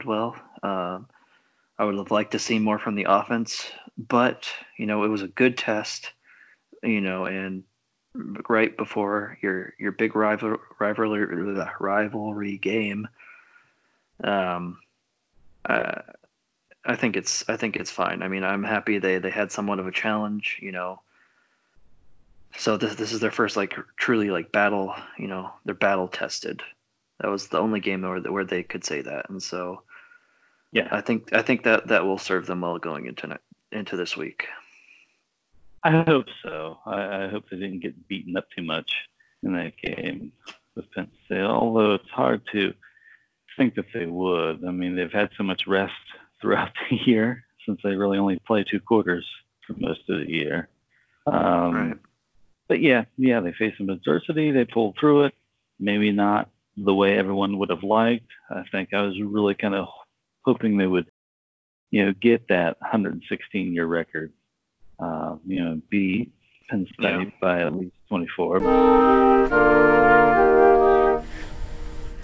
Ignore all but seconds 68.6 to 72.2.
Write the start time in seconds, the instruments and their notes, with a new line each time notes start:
68.60 bassoon D#3, clarinet C4, oboe D#4, flute A4
69.04 flute G4
69.49 bassoon D3, clarinet A#3, oboe F4, flute A#4
70.33 bassoon D#3, flute G4
70.78 oboe D#4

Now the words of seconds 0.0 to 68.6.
well. Uh, I would have liked to see more from the offense, but you know, it was a good test. You know, and right before your your big rival rivalry rivalry game um, uh, I think it's I think it's fine. I mean, I'm happy they they had somewhat of a challenge, you know. So this this is their first like truly like battle, you know, they're battle tested. That was the only game where where they could say that, and so yeah, I think I think that that will serve them well going into into this week. I hope so. I, I hope they didn't get beaten up too much in that game with Penn State. Although it's hard to think that they would. I mean, they've had so much rest throughout the year since they really only play two quarters for most of the year. Um, right. But yeah, yeah, they faced some adversity. They pulled through it. Maybe not the way everyone would have liked. I think I was really kind of hoping they would, you know, get that 116 year record, uh, you know, beat Penn State yeah. by at least 24.